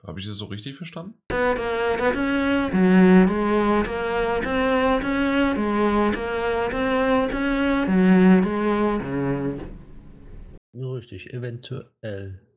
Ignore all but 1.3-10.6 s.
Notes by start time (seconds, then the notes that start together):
1.30 B3
1.56 A#3
1.99 B3
2.14 C#4
2.72 F#3
3.28 G#3
3.85 A#3
4.44 C4
5.01 C#4
5.55 G#3
6.14 A#3
6.71 C4
7.32 C#4
7.87 F#3
8.43 G#3
9.01 C#3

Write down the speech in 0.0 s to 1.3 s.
Habe ich das so richtig verstanden?